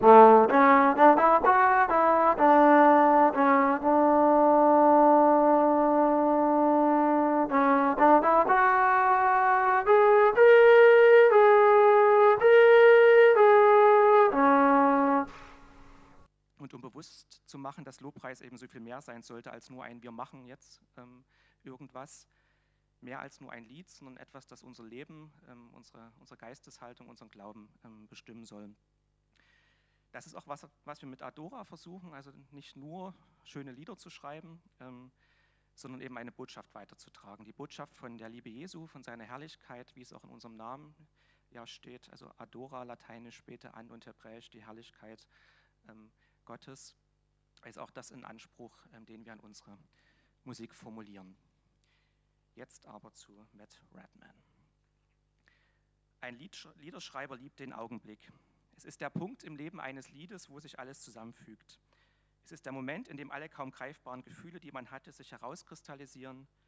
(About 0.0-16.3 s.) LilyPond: \new Staff \with { instrumentName = "trombone" } { \time 4/4 \tempo 4 = 126 a4 cis'4 d'8 e'8 fis'4 | e'4 d'2 cis'4 | d'1~ | d'2.~ d'8. cis'16~ |
cis'8. d'8 e'8 fis'2~ fis'16~ | fis'8. gis'4 ais'2 gis'16~ | gis'2 ais'2 | gis'2 cis'2 | }